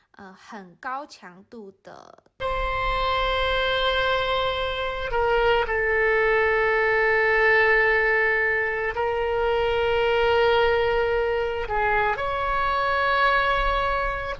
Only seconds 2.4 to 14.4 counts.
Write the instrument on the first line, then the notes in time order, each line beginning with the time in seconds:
oboe
2.40 C5
5.11 A#4
5.67 A4
8.95 A#4
11.68 G#4
12.16 C#5